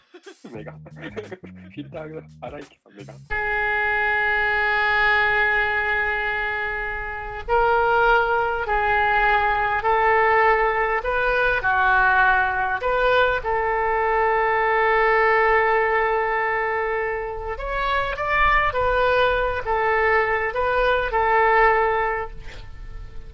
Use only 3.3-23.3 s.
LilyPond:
\new Staff \with { instrumentName = "oboe" } { \time 4/4 \tempo 4 = 101 gis'1~ | gis'2. ais'4~ | ais'4 gis'2 a'4~ | a'4 b'4 fis'2 |
b'4 a'2.~ | a'1 | cis''4 d''4 b'4. a'8~ | a'4 b'4 a'2 | }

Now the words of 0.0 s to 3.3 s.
目が。フィルターが荒いけど、目が。